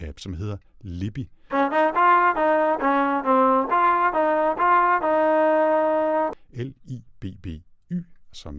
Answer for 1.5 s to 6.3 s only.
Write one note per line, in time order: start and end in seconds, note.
1.51 1.71 C#4
1.71 1.93 D#4
1.95 2.35 F4
2.35 2.79 D#4
2.80 3.24 C#4
3.24 3.67 C4
3.70 4.13 F4
4.13 4.57 D#4
4.58 5.01 F4
5.01 6.33 D#4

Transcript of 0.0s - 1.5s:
app, som hedder Libby.